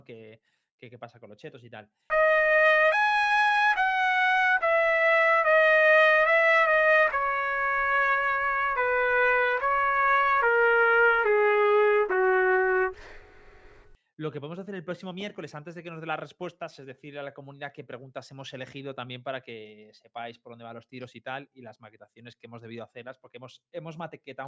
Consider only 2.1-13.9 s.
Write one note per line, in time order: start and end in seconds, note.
2.10 2.91 D#5
2.91 3.75 G#5
3.76 4.59 F#5
4.61 5.44 E5
5.44 6.26 D#5
6.26 6.66 E5
6.66 7.08 D#5
7.12 8.76 C#5
8.76 9.59 B4
9.60 10.42 C#5
10.42 11.24 A#4
11.24 12.08 G#4
12.09 12.93 F#4